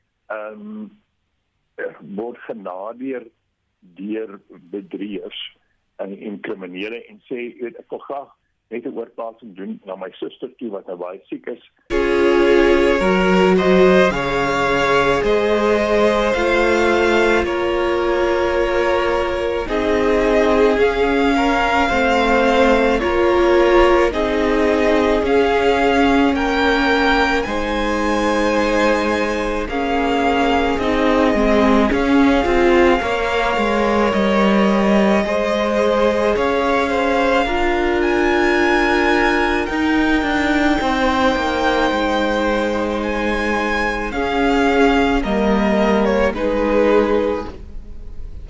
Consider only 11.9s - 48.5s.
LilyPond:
<<
  \new Staff \with { instrumentName = "violin" } { \time 4/4 \tempo 4 = 54 cis''4. dis''8 f''4 dis''4 | f''4 cis''2 dis''4 | f''2 cis''4 dis''4 | f''4 g''4 gis''2 |
f''4 dis''4 f''2 | dis''2 f''4. gis''8~ | gis''4 g''2. | gis''4 f''4 dis''8. cis''16 b'4 | }
  \new Staff \with { instrumentName = "violin" } { \time 4/4 gis'4 ais'8 c''8 cis''4 c''4~ | c''4 ais'2 gis'4~ | gis'8 ais'8 c''4 ais'4 gis'4~ | gis'4 ais'4 c''2 |
gis'2. cis''4~ | cis''4 c''4 cis''8 c''8 ais'4~ | ais'2 c''2~ | c''4 gis'4 ais'4 gis'4 | }
  \new Staff \with { instrumentName = "viola" } { \time 4/4 f'4 fis'4 gis'2 | f'2. dis'4 | cis'4 c'4 f'4 dis'4 | cis'2 dis'2 |
cis'4 dis'8 c'8 cis'8 f'8 ais'4~ | ais'4 gis'2 f'4~ | f'4 dis'2.~ | dis'4 cis'4 ais4 dis'4 | }
  \new Staff \with { instrumentName = "cello" } { \time 4/4 cis'4 fis4 cis4 gis4 | a4 ais2 c'4 | cis'4 a4 ais4 c'4 | cis'4 ais4 gis2 |
ais4 c'8 gis8 cis'8 c'8 ais8 gis8 | g4 gis4 cis'4 d'4~ | d'4 dis'8 d'8 c'8 ais8 gis4~ | gis4 cis'4 g4 gis4 | }
>>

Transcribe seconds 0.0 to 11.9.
ehm um, word genadeer deur bedrieërs en en kriminele en sê ek wil graag net 'n oorplasing doen na my suster toe wat nou baie siek is